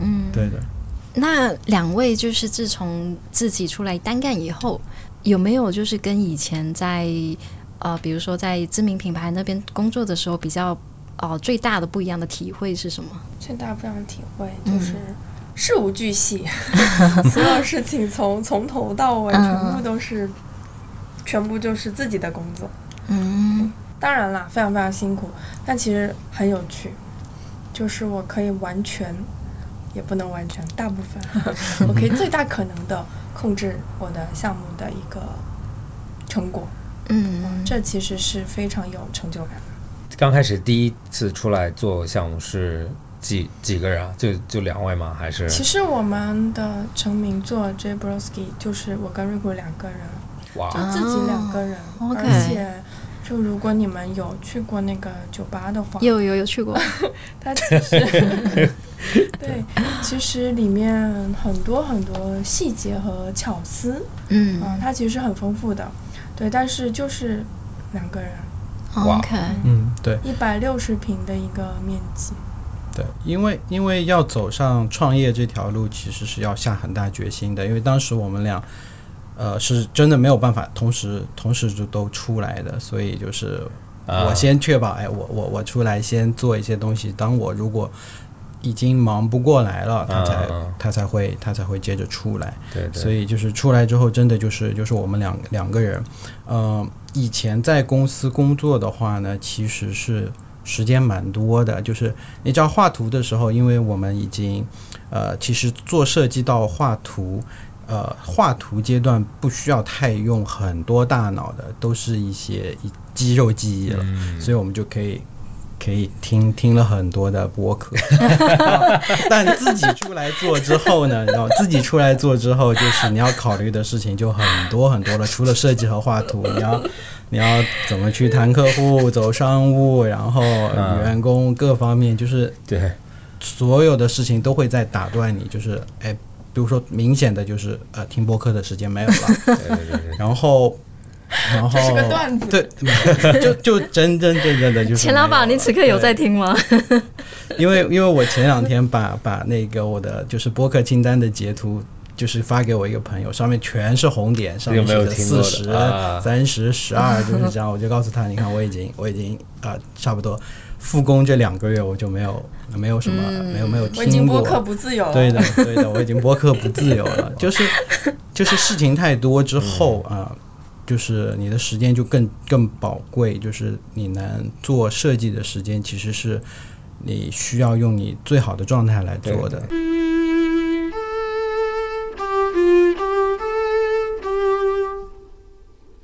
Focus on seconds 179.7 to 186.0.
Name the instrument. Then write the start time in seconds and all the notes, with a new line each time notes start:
viola
179.70 E4
180.92 A4
182.18 G4
182.54 F4
182.98 G4
183.39 A4
184.22 G4